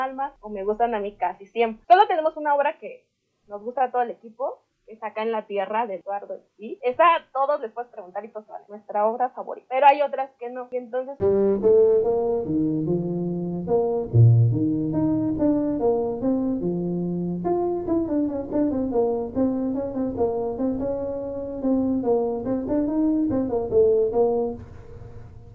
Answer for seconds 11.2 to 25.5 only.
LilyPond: \new Staff \with { instrumentName = "tuba" } { \time 4/4 \tempo 4 = 144 g4 a4 ais4 dis4 | f2 ais4 ais,4 | dis4 dis'4 d'4 ais4 | c'4 f2 f'4 |
e'8 d'8 cis'8 d'8 c'8 ais4 c'8~ | c'8 cis'8 c'8 ais4 c'8 cis'4~ | cis'4 c'4 ais4 c'8 d'8 | dis'4 c'8 ais8 a4 ais4 | }